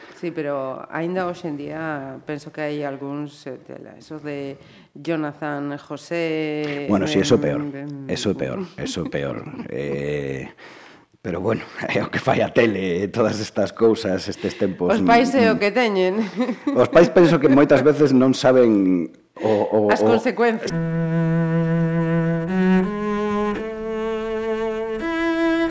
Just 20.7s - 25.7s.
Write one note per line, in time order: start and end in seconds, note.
20.70 22.47 E3
22.47 22.83 F#3
22.83 23.55 G#3
23.57 25.00 A3
25.00 25.70 E4